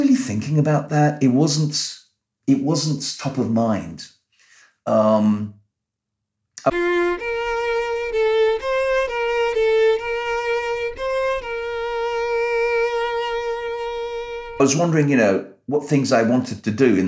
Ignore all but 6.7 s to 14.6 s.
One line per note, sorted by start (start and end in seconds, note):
6.71 7.18 F4
7.19 8.12 A#4
8.12 8.59 A4
8.60 9.08 C5
9.08 9.54 A#4
9.54 9.98 A4
9.98 10.93 A#4
10.97 11.41 C5
11.41 14.60 A#4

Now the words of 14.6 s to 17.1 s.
was wondering, you know, what things I wanted to do in